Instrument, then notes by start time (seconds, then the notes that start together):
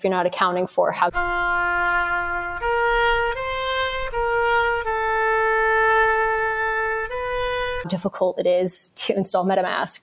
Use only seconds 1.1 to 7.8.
oboe
1.13 F4
2.60 A#4
3.35 C5
4.12 A#4
4.85 A4
7.09 B4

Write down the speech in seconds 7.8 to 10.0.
difficult it is to install MetaMask,